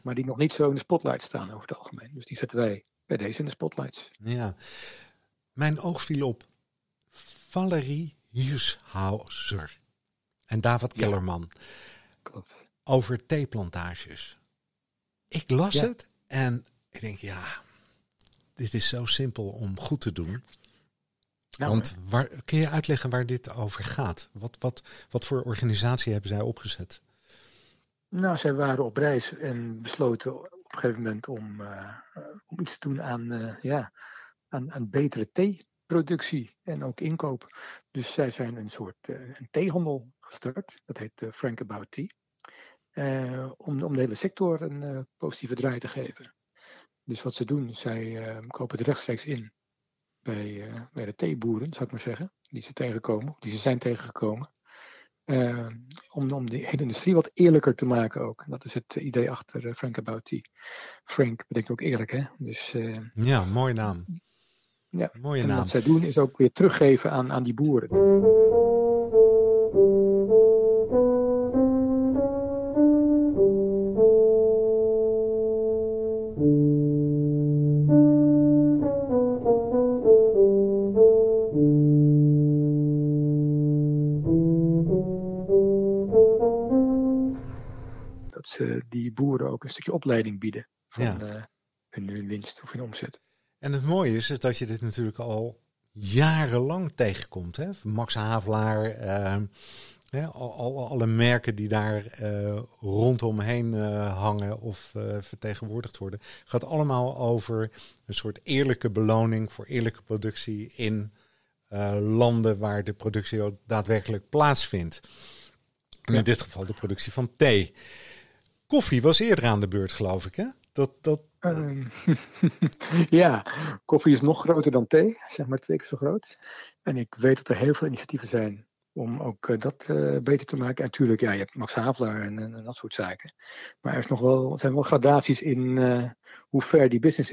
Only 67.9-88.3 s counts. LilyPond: \new Staff \with { instrumentName = "tuba" } { \time 4/4 \tempo 4 = 99 g8 a8 ais4 a4 g4 | a4 b4 c'4 cis'4 | d'4 g4 a2~ | a2 d2~ |
d8 d'4. cis'8 b8 ais8 b8 | a8 g4 a4 d4.~ | d2. e4 | fis4 g4 a8 ais8 c'4 | }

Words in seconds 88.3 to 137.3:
Dat ze die boeren ook een stukje opleiding bieden van Ja. hun, hun winst of hun omzet. En het mooie is, is dat je dit natuurlijk al jarenlang tegenkomt. Hè? Max Havelaar, ehm, Ja, al, al, alle merken die daar uh, rondomheen uh, hangen of uh, vertegenwoordigd worden, gaat allemaal over een soort eerlijke beloning voor eerlijke productie in landen waar de productie ook daadwerkelijk plaatsvindt. En in dit geval de productie van thee. Koffie was eerder aan de beurt, geloof ik, hè? Dat, dat, Um, ja, koffie is nog groter dan thee, zeg maar twee keer zo groot. En ik weet dat er heel veel initiatieven zijn om ook uh, dat uh, beter te maken. En natuurlijk, ja, je hebt Max Havelaar en, en, en, dat soort zaken. Maar er, is nog wel, er zijn wel gradaties in uh, hoe ver die business